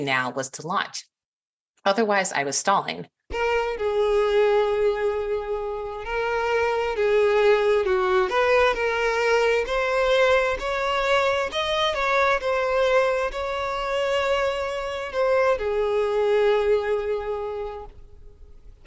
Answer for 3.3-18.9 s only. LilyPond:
\new Staff \with { instrumentName = "violin" } { \time 4/4 \tempo 4 = 132 ais'4 gis'2.~ | gis'2 ais'2 | gis'2 fis'4 b'4 | ais'2 c''2 |
cis''2 dis''4 cis''4 | c''2 cis''2~ | cis''2 c''4 gis'4~ | gis'1 | }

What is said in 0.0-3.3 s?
now was to launch. Otherwise, I was stalling.